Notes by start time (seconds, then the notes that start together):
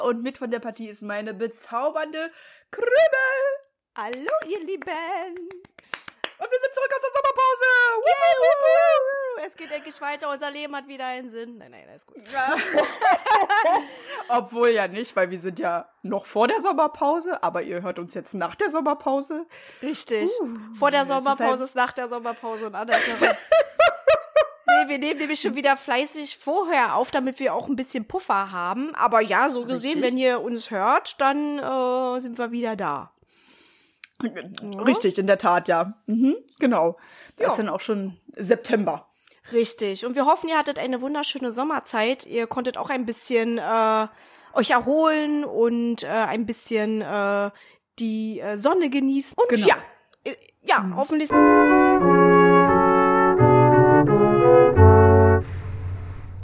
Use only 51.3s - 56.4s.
51.30 D4 F4 G#4 B4
51.68 F#4
51.99 F3 C#4 G#4 C#5
52.66 F#3 F#4 A4
53.37 B2 D4 G#4
53.71 C#3 F#4
53.90 D3
54.03 C#3 G#3 F4 G#4
54.39 B3
54.73 F#2 A3 C#4 F#4